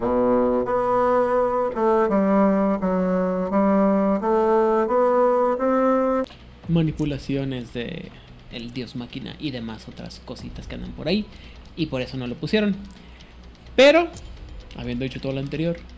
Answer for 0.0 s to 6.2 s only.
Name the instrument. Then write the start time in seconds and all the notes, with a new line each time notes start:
bassoon
0.00 B2
0.65 B3
1.75 A3
2.08 G3
2.81 F#3
3.50 G3
4.20 A3
4.87 B3
5.58 C4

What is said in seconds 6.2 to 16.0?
manipulaciones de el dios máquina y demás otras cositas que andan por ahí y por eso no lo pusieron. Pero habiendo dicho todo lo anterior,